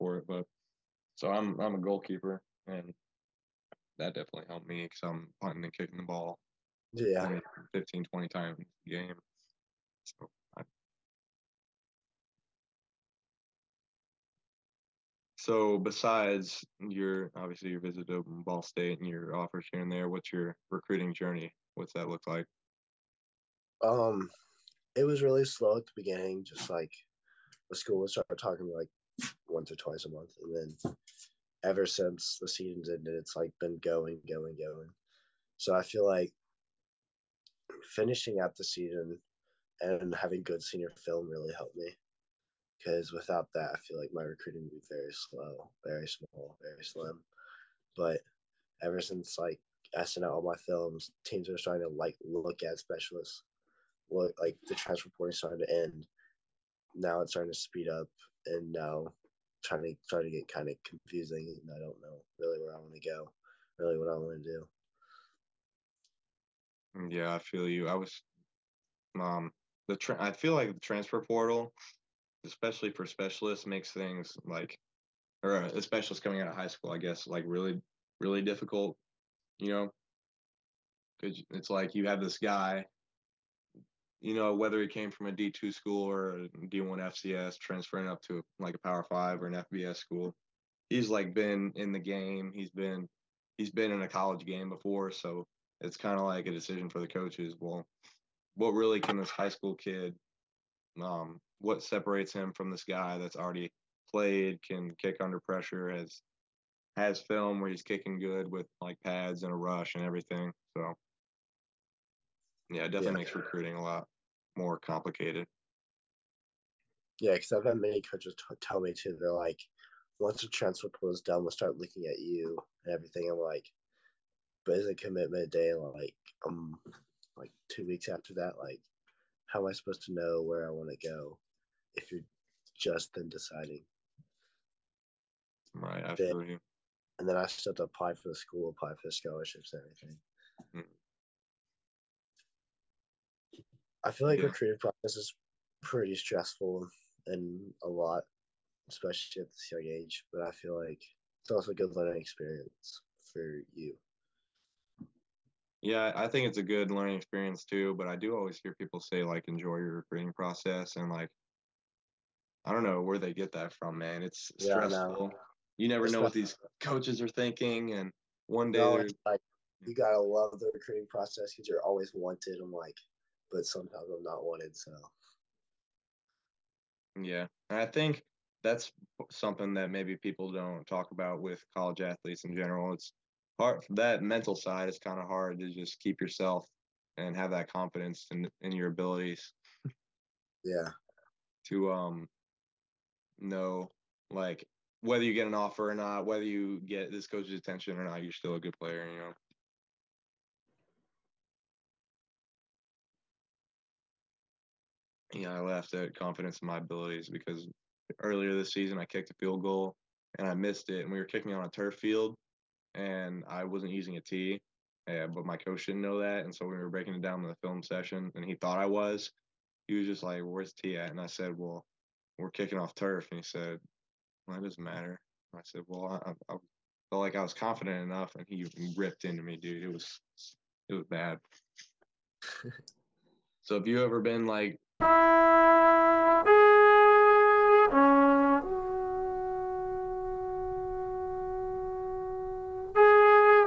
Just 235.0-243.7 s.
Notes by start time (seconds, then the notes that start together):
235.00 E4
236.45 G#4
237.90 C#4
238.62 F#4
242.95 G#4